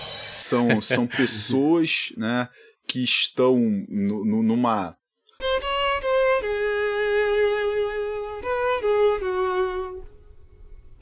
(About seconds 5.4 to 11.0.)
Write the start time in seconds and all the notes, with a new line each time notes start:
5.40 C5
5.61 C#5
6.01 C5
6.41 G#4
8.43 B4
8.81 G#4
9.21 F#4